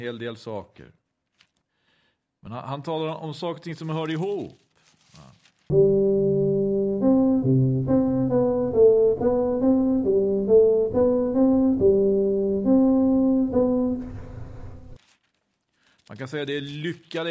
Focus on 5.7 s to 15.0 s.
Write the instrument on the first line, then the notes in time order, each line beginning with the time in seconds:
tuba
5.70 G3
7.00 C4
7.43 C3
7.87 C4
8.29 B3
8.73 A3
9.20 B3
9.61 C4
10.04 G3
10.47 A3
10.94 B3
11.34 C4
11.79 G3
12.64 C4
13.52 B3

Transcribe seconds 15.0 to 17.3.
Man kan säga att det är lyckade